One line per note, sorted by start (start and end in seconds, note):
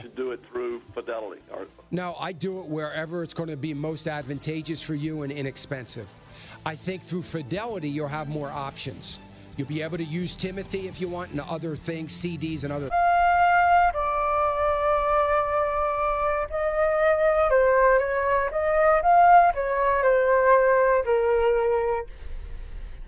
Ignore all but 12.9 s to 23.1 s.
12.90 13.92 F5
13.93 16.47 D5
16.49 17.50 D#5
17.50 17.98 C5
17.98 18.49 C#5
18.50 19.01 D#5
19.02 19.53 F5
19.54 20.02 C#5
20.02 21.04 C5
21.04 22.06 A#4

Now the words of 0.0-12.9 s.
I should do it through Fidelity. Or, No, I do it wherever it's going to be most advantageous for you and inexpensive. I think through Fidelity, you'll have more options. You'll be able to use Timothy if you want and other things, CDs and other